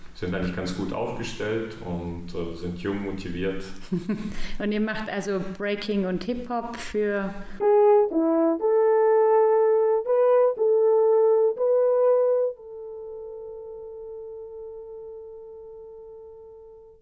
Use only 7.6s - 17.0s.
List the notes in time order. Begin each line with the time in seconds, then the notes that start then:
7.60 G#4
8.11 E4
8.60 A4
10.05 B4
10.57 A4
11.56 B4
12.56 A4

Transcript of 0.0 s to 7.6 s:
sind eigentlich ganz gut aufgestellt und äh, sind jung motiviert. und ihr macht also Breaking und Hip-Hop für